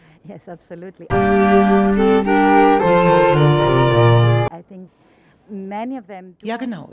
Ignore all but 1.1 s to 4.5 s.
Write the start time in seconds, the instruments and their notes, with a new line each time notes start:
1.10 double bass G3, clarinet A#3, flute D4, violin G4
1.95 clarinet C4, violin A4
2.24 clarinet D4, flute G4, violin A#4
2.79 double bass F3, clarinet F4, flute A4, violin C5
3.07 double bass D#3
3.32 double bass D3, flute A#4, violin D5
3.64 double bass C3
3.91 double bass A#2
4.22 flute G#4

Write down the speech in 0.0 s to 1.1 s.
Yes, absolutely.